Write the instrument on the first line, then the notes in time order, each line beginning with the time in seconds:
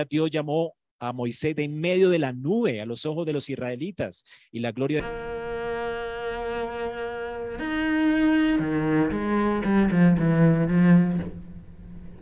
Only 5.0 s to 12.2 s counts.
cello
5.00 A#3
7.58 D#4
8.59 D#3
9.11 G#3
9.64 G3
9.91 F3
10.19 E3
10.67 F3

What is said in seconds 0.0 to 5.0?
Dios llamó a Moisés de en medio de la nube a los ojos de los israelitas y la gloria